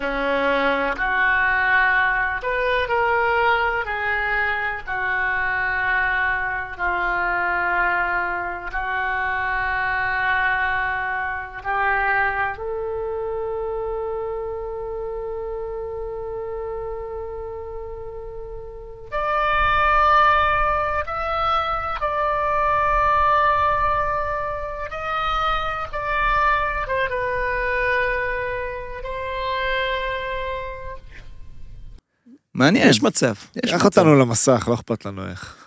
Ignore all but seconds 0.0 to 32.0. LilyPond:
\new Staff \with { instrumentName = "oboe" } { \time 4/4 \tempo 4 = 62 cis'4 fis'4. b'8 ais'4 | gis'4 fis'2 f'4~ | f'4 fis'2. | g'4 a'2.~ |
a'2.~ a'8. d''16~ | d''4.~ d''16 e''4 d''4~ d''16~ | d''4.~ d''16 dis''4 d''4 c''16 | b'2 c''2 | }